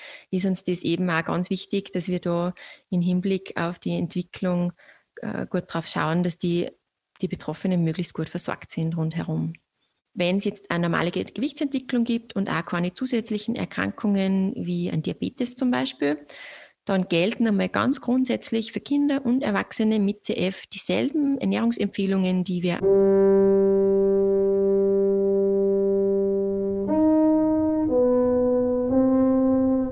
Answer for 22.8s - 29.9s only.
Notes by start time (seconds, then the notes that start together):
22.80 G3
26.87 D#4
27.88 B3
28.90 C4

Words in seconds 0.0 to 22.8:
ist uns das eben auch ganz wichtig, dass wir da im Hinblick auf die Entwicklung äh, gut drauf schauen, dass die, die Betroffenen möglichst gut versorgt sind rundherum. Wenn es jetzt eine normale Gewichtsentwicklung gibt und auch keine zusätzlichen Erkrankungen wie ein Diabetes zum Beispiel, dann gelten einmal ganz grundsätzlich für Kinder und Erwachsene mit CF dieselben Ernährungsempfehlungen, die wir